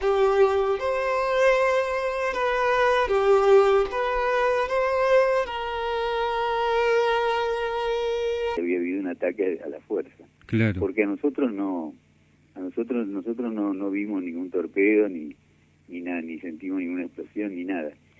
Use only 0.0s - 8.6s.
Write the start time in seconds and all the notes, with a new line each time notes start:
0.01 G4
0.79 C5
2.33 B4
3.08 G4
3.91 B4
4.68 C5
5.46 A#4